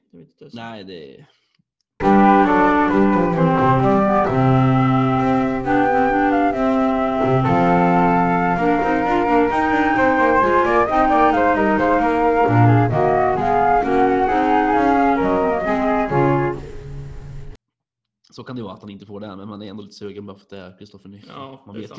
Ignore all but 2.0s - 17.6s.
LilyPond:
<<
  \new Staff \with { instrumentName = "flute" } { \time 4/4 \tempo 4 = 132 b'4 d''4 b'4 c''4 | d''4 e''2. | g''4. f''8 e''2 | f''1~ |
f''8 g''2 gis''4 g''8~ | g''8 f''8 dis''8 f''2~ f''8 | dis''4 f''4 fis''2 | f''4 dis''2 cis''4 | }
  \new Staff \with { instrumentName = "flute" } { \time 4/4 g'4 a'4 g'2~ | g'1~ | g'1 | a'2~ a'8 ais'4.~ |
ais'4. c''4. d''8 dis''8 | d''8 c''8 ais'8 c''8 ais'4. gis'8 | fis'4 gis'4 fis'4 gis'4~ | gis'4 ais'4 gis'2 | }
  \new Staff \with { instrumentName = "clarinet" } { \time 4/4 d'2. c'4~ | c'8 b8 c'2. | d'8 c'8 d'4 c'2~ | c'2~ c'8 d'8 dis'8 f'8 |
d'8 dis'2 f'4 dis'8~ | dis'2. d'4 | ais4 b4 cis'4 dis'4~ | dis'8 cis'4 c'16 ais16 c'4 f'4 | }
  \new Staff \with { instrumentName = "double bass" } { \time 4/4 g4 fis4 g8 f8 e8 c8 | g4 c2 c'4 | b2 c'4. c8 | f2~ f8 ais8 c'8 d'8 |
ais8 dis'8 d'8 c'8 ais8 gis8 ais8 c'8 | ais8 gis8 g8 gis8 ais4 ais,4 | dis4 gis4 ais4 c'4 | cis'4 fis4 gis4 cis4 | }
>>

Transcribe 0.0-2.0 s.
Det vet inte. nej, det